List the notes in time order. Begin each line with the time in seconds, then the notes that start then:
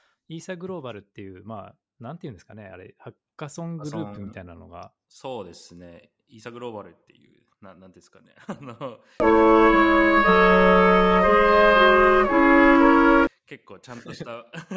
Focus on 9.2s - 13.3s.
9.20 A3 E4 C#5
9.72 G#3
10.22 F#3 A4 D#5
11.21 G#3 G#4 C5
11.75 F#4
12.24 E4 G#4 C#5
12.30 C#4
12.79 A#4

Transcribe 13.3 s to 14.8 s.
結構ちゃんとした